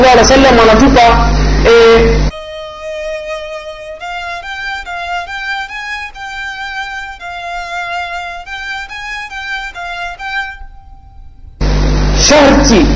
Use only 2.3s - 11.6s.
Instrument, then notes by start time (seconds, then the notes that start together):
violin
2.30 D#5
3.99 F5
4.42 G5
4.85 F5
5.27 G5
5.68 G#5
6.14 G5
7.19 F5
8.45 G5
8.88 G#5
9.29 G5
9.74 F5
10.18 G5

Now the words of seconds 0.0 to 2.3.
llah alih wa sallam anatupa e,